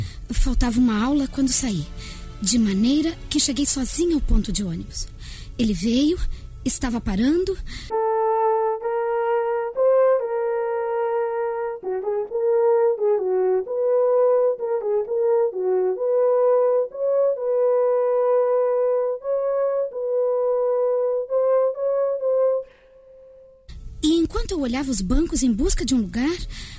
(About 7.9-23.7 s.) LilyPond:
\new Staff \with { instrumentName = "horn" } { \time 4/4 \tempo 4 = 130 a'2 ais'2 | c''4 ais'2.~ | ais'8 fis'8 gis'8 ais'4. gis'8 fis'8~ | fis'8 b'2 ais'8 gis'8 ais'8~ |
ais'8 fis'4 b'2 cis''8~ | cis''8 b'2.~ b'8~ | b'8 cis''4. b'2~ | b'4 c''4 cis''4 c''4 | }